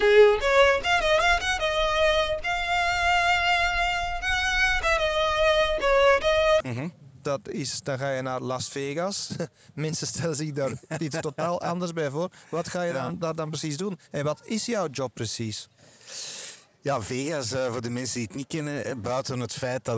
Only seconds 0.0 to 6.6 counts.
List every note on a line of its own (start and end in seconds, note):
0.00 0.39 G#4
0.40 0.80 C#5
0.83 1.01 F5
1.01 1.20 D#5
1.20 1.40 F5
1.40 1.59 F#5
1.59 2.39 D#5
2.43 4.21 F5
4.21 4.81 F#5
4.82 4.98 E5
4.98 5.78 D#5
5.81 6.21 C#5
6.21 6.60 D#5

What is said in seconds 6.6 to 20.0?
Mhm. Dat is, dan ga je naar Las Vegas. Mensen stellen zich daar iets totaal anders bij voor. Wat ga je Ja. dan, daar dan precies doen? En wat is jouw job precies? Ja, Vegas, eh, voor de mensen die het niet kennen, eh, buiten het feit dat